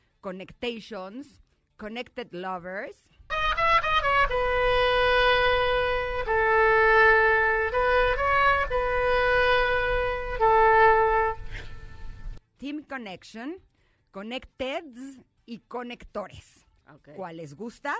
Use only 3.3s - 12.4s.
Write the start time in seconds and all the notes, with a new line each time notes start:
3.30 D#5
3.56 E5
3.82 D#5
4.02 C#5
4.29 B4
6.26 A4
7.72 B4
8.16 C#5
8.70 B4
10.39 A4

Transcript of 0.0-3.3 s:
connectations, connected lovers,